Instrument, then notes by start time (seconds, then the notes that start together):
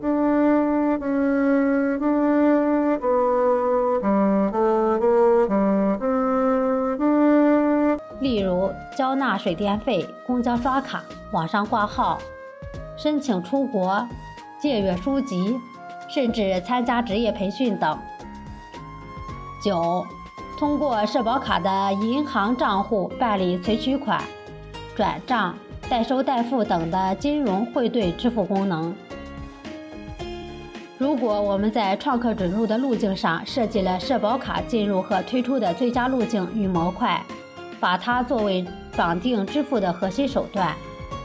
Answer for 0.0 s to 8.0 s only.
bassoon
0.00 D4
0.99 C#4
2.00 D4
3.00 B3
4.01 G3
4.51 A3
5.00 A#3
5.48 G3
6.00 C4
6.97 D4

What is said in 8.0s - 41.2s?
例如交纳水电费、公交刷卡、网上挂号、申请出国、借阅书籍，甚至参加职业培训等。九、通过社保卡的银行账户办理存取款、转账。代收代付等的金融汇兑支付功能。如果我们在创客准入的路径上设计了社保卡进入和推出的最佳路径与模块，把它作为绑定支付的核心手段，